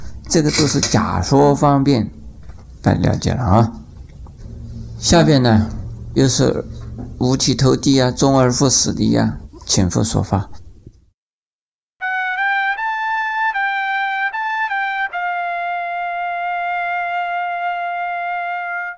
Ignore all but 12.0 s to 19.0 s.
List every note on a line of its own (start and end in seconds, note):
12.00 12.37 F#5
12.37 12.76 G5
12.77 13.53 A5
13.53 14.31 G5
14.32 14.69 A5
14.69 15.08 G5
15.12 18.98 F5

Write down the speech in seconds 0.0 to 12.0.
这个都是假说方便，大家了解了啊。下边呢，又是五体投地啊，周而复始的呀。请佛说法。